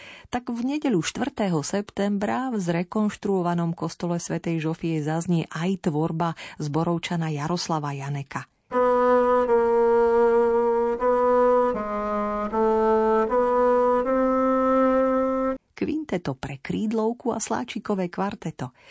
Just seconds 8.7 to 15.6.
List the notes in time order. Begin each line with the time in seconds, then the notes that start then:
8.71 B3
9.46 A#3
10.99 B3
11.73 G#3
12.51 A3
13.28 B3
14.04 C4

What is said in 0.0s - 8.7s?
tak v nedeľu 4. septembra v zrekonštruovanom kostole svätej Žofie zaznie aj tvorba zborovčana Jaroslava Janeka.